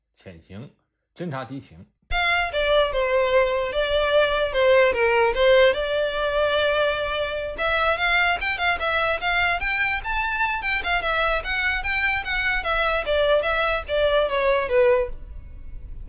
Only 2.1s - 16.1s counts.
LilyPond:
\new Staff \with { instrumentName = "violin" } { \time 4/4 \tempo 4 = 148 f''4 d''4 c''2 | d''2 c''4 ais'4 | c''4 d''2.~ | d''4. e''4 f''4 g''8 |
f''8 e''4 f''4 g''4 a''8~ | a''4 g''8 f''8 e''4 fis''4 | g''4 fis''4 e''4 d''4 | e''4 d''4 cis''4 b'4 | }